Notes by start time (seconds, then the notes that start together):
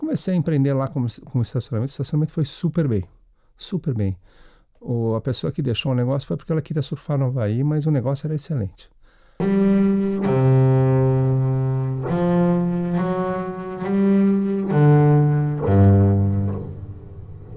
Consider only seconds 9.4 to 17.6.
9.40 G3
10.25 C3
12.09 F3
12.97 F#3
13.84 G3
14.71 D3
15.65 G2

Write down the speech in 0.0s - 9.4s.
comecei a empreender lá com, com o estacionamento. O estacionamento foi super bem, super bem. O, a pessoa que deixou o negócio foi porque ela queria surfar no Havaí, mas o negócio era excelente.